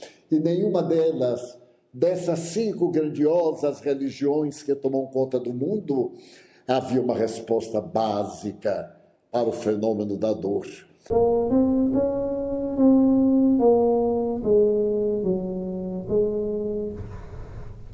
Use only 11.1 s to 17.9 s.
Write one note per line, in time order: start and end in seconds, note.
11.10 11.49 A#3
11.49 11.91 C4
11.93 12.76 C#4
12.77 13.58 C4
13.58 14.42 A#3
14.43 15.23 G#3
15.23 16.06 F#3
16.08 16.92 G#3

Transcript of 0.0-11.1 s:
E nenhuma delas, dessas cinco grandiosas religiões que tomam conta do mundo, havia uma resposta básica para o fenômeno da dor.